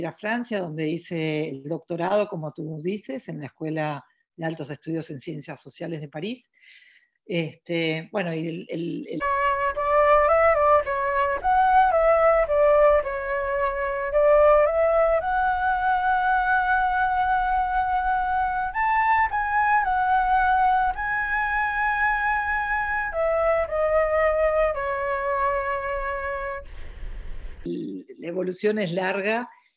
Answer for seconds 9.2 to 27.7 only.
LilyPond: \new Staff \with { instrumentName = "flute" } { \time 4/4 \tempo 4 = 110 cis''4 d''4 e''8 d''8 cis''4 | fis''4 e''4 d''4 cis''4~ | cis''4 d''4 e''4 fis''4~ | fis''1~ |
fis''4. a''4 gis''4 fis''8~ | fis''4. gis''2~ gis''8~ | gis''4. e''4 dis''4.~ | dis''8 cis''2.~ cis''8 | }